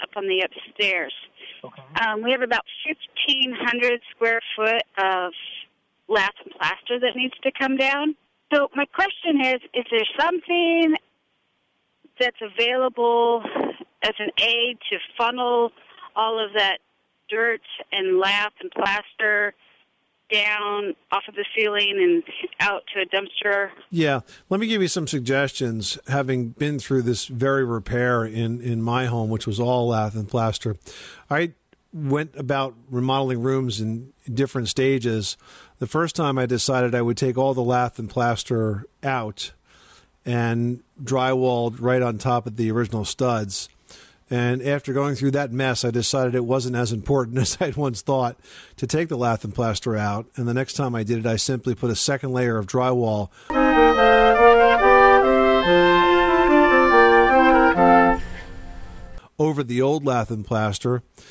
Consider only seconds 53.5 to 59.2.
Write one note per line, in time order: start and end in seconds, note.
53.50 53.73 C4
53.50 53.92 D#4
53.50 54.33 D#5
53.50 53.72 G#5
53.72 53.95 A#3
53.72 53.93 G5
53.93 54.36 A3
53.93 54.36 C5
53.93 54.80 F5
54.33 54.78 A#3
54.33 54.54 D5
54.41 54.79 A#4
54.59 54.76 C5
54.76 55.21 B3
54.76 55.64 G4
54.76 55.19 D5
54.76 55.21 G5
55.21 55.64 C4
55.21 56.50 C5
55.21 55.61 E5
55.61 56.06 F3
55.61 57.33 F4
55.61 56.88 A5
56.07 56.27 F4
56.27 56.47 E4
56.47 56.68 D4
56.47 57.33 D5
56.69 56.90 C4
56.89 57.28 A#3
56.89 57.73 G5
57.28 57.70 C4
57.28 57.74 E4
57.28 57.53 C5
57.53 57.74 A#4
57.73 58.16 F3
57.73 58.16 C4
57.73 58.18 A4
57.73 58.15 F5